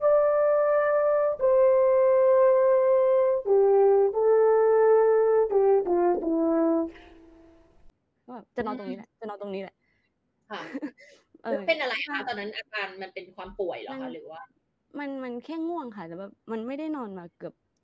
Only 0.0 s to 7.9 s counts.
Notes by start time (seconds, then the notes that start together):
0.00 D5
1.39 C5
3.45 G4
4.13 A4
5.50 G4
5.85 F4
6.21 E4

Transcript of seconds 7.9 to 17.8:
ก็แบบจะนอนตรงนี้แหละจะนอนตรงนี้แหละค่ะเออเป็นอะไรคะตอนนั้นอาการมันเป็นความป่วยเหรอมัคะนหรือว่ามันมันแค่ง่วงค่ะแต่แบบมันไม่ได้นอนมาเกือบ